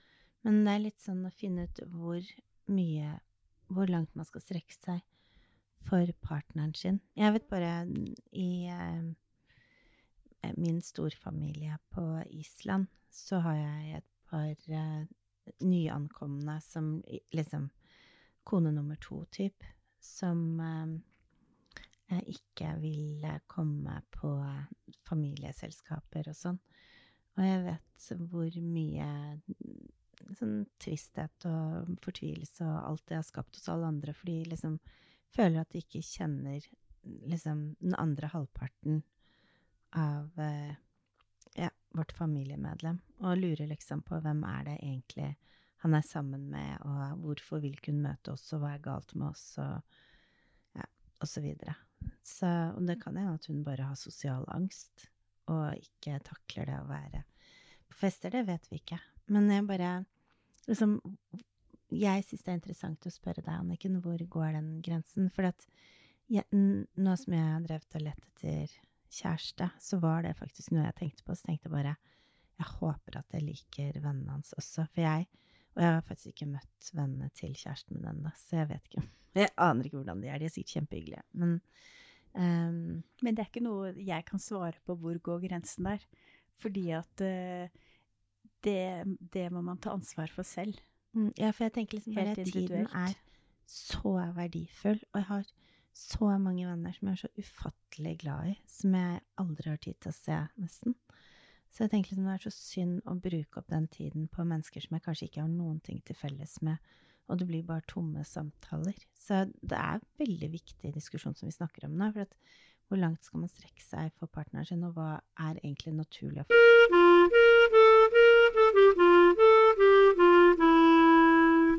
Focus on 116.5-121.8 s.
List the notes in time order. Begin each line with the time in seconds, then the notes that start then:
116.50 A#4
116.89 F4
117.30 A#4
117.70 A4
118.11 A#4
118.54 A4
118.73 G4
118.95 F4
119.35 A4
119.76 G4
120.15 F4
120.57 E4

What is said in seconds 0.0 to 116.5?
Men det er litt sånn å finne ut hvor mye Hvor langt man skal strekke seg for partneren sin. Jeg vet bare i eh, Eh, min storfamilie på Island, så har jeg et par uh, nyankomne som liksom kone nummer to-type, som uh, ikke vil komme på familieselskaper og sånn. Og jeg vet hvor mye sånn tristhet og fortvilelse og alt det har skapt hos alle andre, fordi liksom føler at de ikke kjenner liksom den andre halvparten av eh, ja, vårt familiemedlem, og lurer liksom på hvem er det egentlig han er sammen med, og hvorfor vil ikke hun møte oss, og hva er galt med oss, og ja, og så videre. Så, og det kan hende at hun bare har sosial angst, og ikke takler det å være på fester, det vet vi ikke. Men jeg bare liksom Jeg syns det er interessant å spørre deg, Anniken, hvor går den grensen? For at nå som jeg har drevet og lett etter kjæreste, så var det faktisk noe jeg tenkte på. Så tenkte jeg bare jeg håper at jeg liker vennene hans også. For jeg Og jeg har faktisk ikke møtt vennene til kjæresten min ennå, så jeg vet ikke Jeg aner ikke hvordan de er. De er sikkert kjempehyggelige. Men um, Men det er ikke noe jeg kan svare på hvor går grensen der. Fordi at uh, det, det, må man ta ansvar for selv. Mm, ja, for jeg tenker liksom bare at tiden er så verdifull. Og jeg har så mange venner som jeg er så ufattelig glad i, som jeg aldri har tid til å se, nesten. Så jeg tenker liksom det er så synd å bruke opp den tiden på mennesker som jeg kanskje ikke har noen ting til felles med, og det blir bare tomme samtaler. Så det er en veldig viktig diskusjon som vi snakker om nå, for at hvor langt skal man strekke seg for partneren sin, og hva er egentlig naturlig å